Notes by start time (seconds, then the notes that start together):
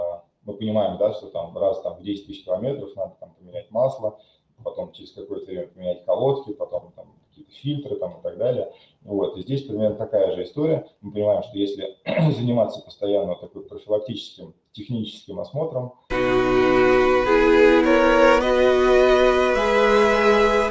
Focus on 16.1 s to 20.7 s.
16.10 B2 D#4 F#4 B4
17.25 B3 E4 G#4
17.84 A#4 C#5
18.40 F#4 B4 D#5
19.54 G#3 G#4 E5